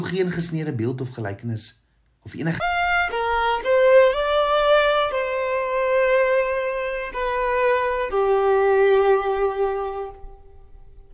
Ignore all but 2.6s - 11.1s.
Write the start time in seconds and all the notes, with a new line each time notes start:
2.60 F5
3.10 A#4
3.64 C5
4.12 D5
5.11 C5
7.13 B4
8.10 G4